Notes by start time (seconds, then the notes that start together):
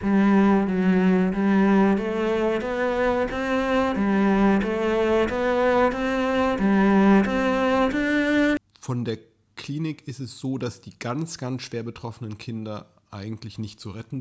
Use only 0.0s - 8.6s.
0.02 G3
0.67 F#3
1.33 G3
1.97 A3
2.61 B3
3.31 C4
3.95 G3
4.62 A3
5.29 B3
5.92 C4
6.58 G3
7.25 C4
7.91 D4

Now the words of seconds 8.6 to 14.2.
von der Klinik ist es so, dass die ganz, ganz schwer betroffenen Kinder eigentlich nicht zu retten